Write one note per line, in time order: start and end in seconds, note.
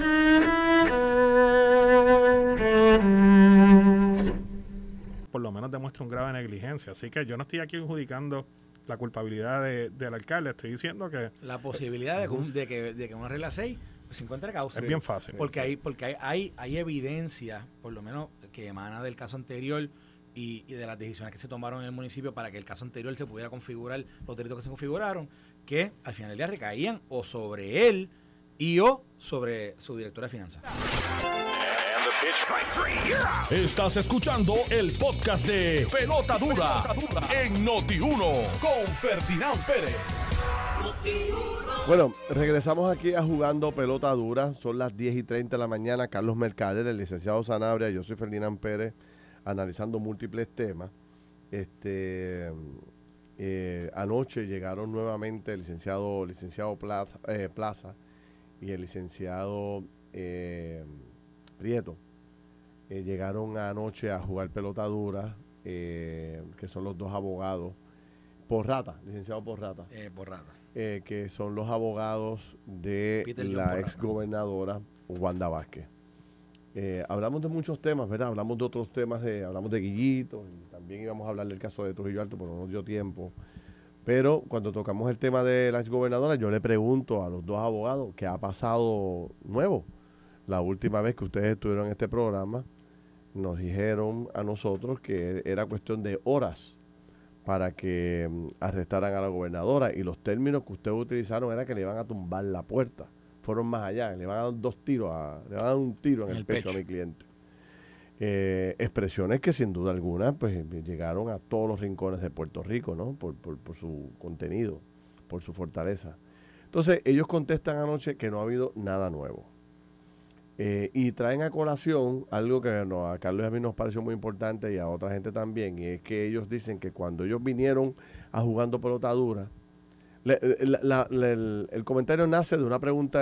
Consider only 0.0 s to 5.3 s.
0.00 0.42 D#4
0.45 0.87 E4
0.88 2.57 B3
2.59 2.99 A3
2.99 4.26 G3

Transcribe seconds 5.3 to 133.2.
por lo menos demuestra un grave negligencia. Así que yo no estoy aquí adjudicando la culpabilidad de, del alcalde, estoy diciendo que... La posibilidad de, de, que, de que una regla 6 se encuentre causa. Es bien fácil. Porque hay, porque hay, hay, hay evidencia, por lo menos que emana del caso anterior, y, y, de las decisiones que se tomaron en el municipio para que el caso anterior se pudiera configurar, los delitos que se configuraron, que al final del día recaían o sobre él y o sobre su directora de finanzas. Estás escuchando el podcast de Pelota Dura, en Noti1 con Ferdinand Pérez. Bueno, regresamos aquí a jugando pelota dura. Son las 10 y 30 de la mañana. Carlos Mercader, el licenciado Sanabria, yo soy Ferdinand Pérez analizando múltiples temas. Este eh, anoche llegaron nuevamente el licenciado, licenciado Plaza, eh, Plaza y el licenciado eh, Prieto. llegaron anoche a jugar pelota dura, que son los dos abogados. Porrata, licenciado Porrata. Porrata. que son los abogados de Peter la exgobernadora Wanda Vázquez. Eh, hablamos de muchos temas, ¿verdad? Hablamos de otros temas, de, hablamos de Guillito, y también íbamos a hablar del caso de Trujillo Alto, pero no nos dio tiempo. Pero cuando tocamos el tema de la exgobernadora, yo le pregunto a los dos abogados qué ha pasado nuevo. La última vez que ustedes estuvieron en este programa, nos dijeron a nosotros que era cuestión de horas para que um, arrestaran a la gobernadora y los términos que ustedes utilizaron era que le iban a tumbar la puerta fueron más allá, le van a dar dos tiros, a, le van a dar un tiro en, en el, pecho, pecho, a mi cliente. Eh, expresiones que sin duda alguna pues llegaron a todos los rincones de Puerto Rico, ¿no? Por, por, por su contenido, por su fortaleza. Entonces, ellos contestan anoche que no ha habido nada nuevo. Eh, y traen a colación algo que no, a Carlos y a mí nos pareció muy importante y a otra gente también, y es que ellos dicen que cuando ellos vinieron a jugando pelota dura, la, el, comentario nace de una pregunta